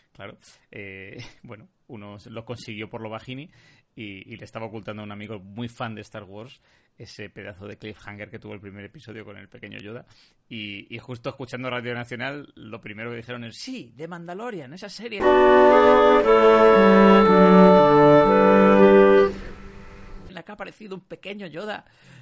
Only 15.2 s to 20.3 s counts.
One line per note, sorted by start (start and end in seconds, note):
15.20 16.21 B3
15.20 16.23 D4
15.20 15.70 F#4
15.20 16.23 D5
15.70 16.21 G#4
16.21 16.72 A3
16.21 17.23 E4
16.21 18.78 A4
16.21 17.25 C#5
16.75 17.26 G3
17.23 17.77 F#3
17.23 19.27 D4
17.23 18.27 D5
17.78 18.24 D3
18.24 19.25 G3
18.24 19.28 B4
18.78 19.29 G4